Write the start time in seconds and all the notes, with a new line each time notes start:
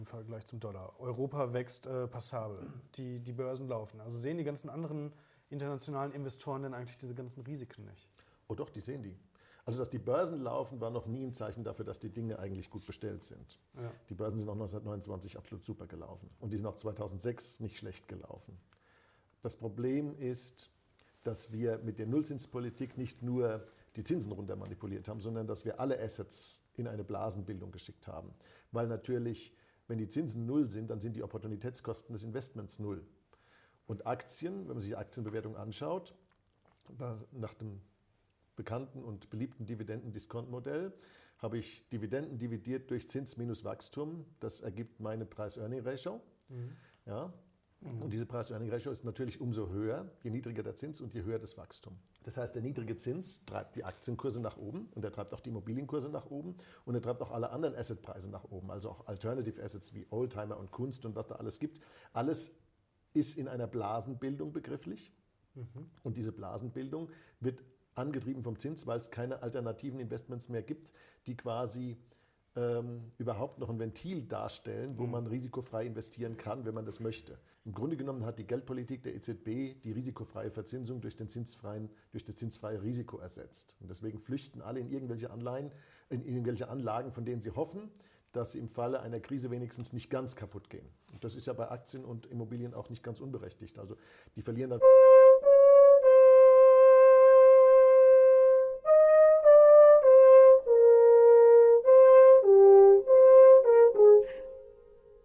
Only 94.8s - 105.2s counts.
94.80 C5
95.42 C#5
96.02 C5
98.84 D#5
99.43 D5
100.02 C5
100.66 A#4
101.84 C5
102.43 G4
103.06 C5
103.64 A#4
103.95 G#4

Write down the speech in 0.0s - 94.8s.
Vergleich zum Dollar. Europa wächst äh, passabel. Die, die Börsen laufen. Also sehen die ganzen anderen internationalen Investoren denn eigentlich diese ganzen Risiken nicht? Oh doch, die sehen die. Also, dass die Börsen laufen, war noch nie ein Zeichen dafür, dass die Dinge eigentlich gut bestellt sind. Ja. Die Börsen sind auch 1929 absolut super gelaufen. Und die sind auch 2006 nicht schlecht gelaufen. Das Problem ist, dass wir mit der Nullzinspolitik nicht nur die Zinsen runter manipuliert haben, sondern dass wir alle Assets in eine Blasenbildung geschickt haben. Weil natürlich, wenn die Zinsen null sind, dann sind die Opportunitätskosten des Investments null. Und Aktien, wenn man sich die Aktienbewertung anschaut, nach dem bekannten und beliebten Dividenden-Discount-Modell habe ich Dividenden dividiert durch Zins minus Wachstum. Das ergibt meine Preis-Earning-Ratio. Mhm. Ja. Und diese Preis-Earning-Ratio ist natürlich umso höher, je niedriger der Zins und je höher das Wachstum. Das heißt, der niedrige Zins treibt die Aktienkurse nach oben und er treibt auch die Immobilienkurse nach oben und er treibt auch alle anderen Assetpreise nach oben, also auch Alternative Assets wie Oldtimer und Kunst und was da alles gibt. Alles ist in einer Blasenbildung begrifflich mhm. und diese Blasenbildung wird angetrieben vom Zins, weil es keine alternativen Investments mehr gibt, die quasi ähm, überhaupt noch ein Ventil darstellen, wo mhm. man risikofrei investieren kann, wenn man das möchte. Im Grunde genommen hat die Geldpolitik der EZB die risikofreie Verzinsung durch, den zinsfreien, durch das zinsfreie Risiko ersetzt. Und deswegen flüchten alle in irgendwelche Anleihen, in irgendwelche Anlagen, von denen sie hoffen, dass sie im Falle einer Krise wenigstens nicht ganz kaputt gehen. Und das ist ja bei Aktien und Immobilien auch nicht ganz unberechtigt. Also die verlieren dann